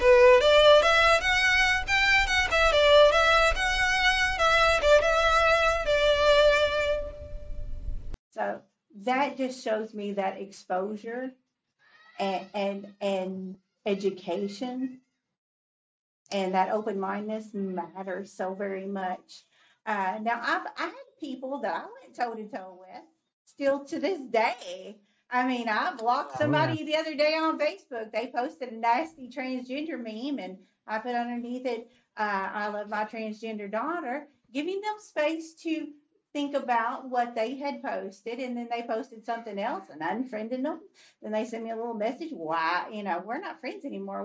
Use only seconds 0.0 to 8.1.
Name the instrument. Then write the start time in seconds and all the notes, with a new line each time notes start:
violin
0.00 B4
0.40 D5
0.82 E5
1.20 F#5
1.87 G5
2.26 F#5
2.51 E5
2.72 D5
3.11 E5
3.55 F#5
4.38 E5
4.82 D5
5.01 E5
5.85 D5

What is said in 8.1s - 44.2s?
So that just shows me that exposure and and, and education and that open mindedness matters so very much. Uh, now I've I had people that I went toe to toe with still to this day. I mean, I blocked somebody oh, yeah. the other day on Facebook. They posted a nasty transgender meme, and I put underneath it, uh, I love my transgender daughter, giving them space to think about what they had posted and then they posted something else and unfriended them. Then they sent me a little message. Why, you know, we're not friends anymore.